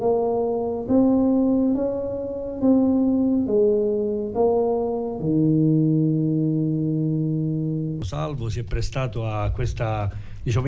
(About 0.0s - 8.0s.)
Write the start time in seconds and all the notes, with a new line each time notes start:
0.00 A#3
0.88 C4
1.75 C#4
2.60 C4
3.47 G#3
4.34 A#3
5.19 D#3